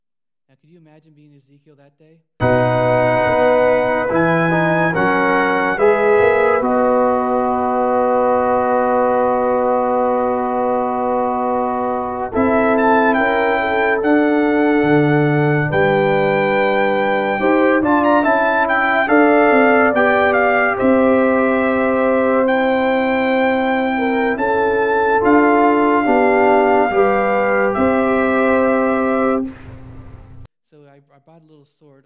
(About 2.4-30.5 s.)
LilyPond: <<
  \new Staff \with { instrumentName = "trumpet" } { \time 4/4 \tempo 4 = 71 fis''2 gis''4 fis''4 | e''4 dis''2.~ | dis''2.~ dis''8. e''16~ | e''16 a''8 g''4 fis''2 g''16~ |
g''2~ g''16 a''16 ais''16 a''8 g''8 f''16~ | f''8. g''8 f''8 e''2 g''16~ | g''2 a''4 f''4~ | f''2 e''2 | }
  \new Staff \with { instrumentName = "horn" } { \time 4/4 b'2. ais'4 | b'1~ | b'2.~ b'8. a'16~ | a'8. ais'8 a'2~ a'8 b'16~ |
b'4.~ b'16 c''8 d''8 e''4 d''16~ | d''4.~ d''16 c''2~ c''16~ | c''4. ais'8 a'2 | g'4 b'4 c''2 | }
  \new Staff \with { instrumentName = "trombone" } { \time 4/4 dis'2 e'8 dis'8 cis'4 | gis'4 fis'2.~ | fis'2.~ fis'8. e'16~ | e'4.~ e'16 d'2~ d'16~ |
d'4.~ d'16 g'8 f'8 e'4 a'16~ | a'8. g'2. e'16~ | e'2. f'4 | d'4 g'2. | }
  \new Staff \with { instrumentName = "tuba" } { \time 4/4 b,4 b4 e4 fis4 | gis8 ais8 b2.~ | b2.~ b8. c'16~ | c'8. cis'4 d'4 d4 g16~ |
g4.~ g16 dis'8 d'8 cis'4 d'16~ | d'16 c'8 b4 c'2~ c'16~ | c'2 cis'4 d'4 | b4 g4 c'2 | }
>>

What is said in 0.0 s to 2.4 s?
Now, could you imagine being Ezekiel that day?